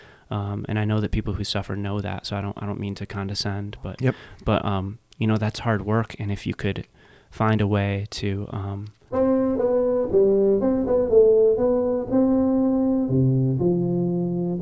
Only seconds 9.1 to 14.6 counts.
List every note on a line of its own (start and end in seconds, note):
9.12 9.58 C4
9.58 10.08 B3
10.11 10.60 G3
10.60 10.85 C4
10.86 11.09 B3
11.09 11.57 A3
11.57 12.07 B3
12.10 13.08 C4
13.08 13.58 C3
13.59 14.59 F3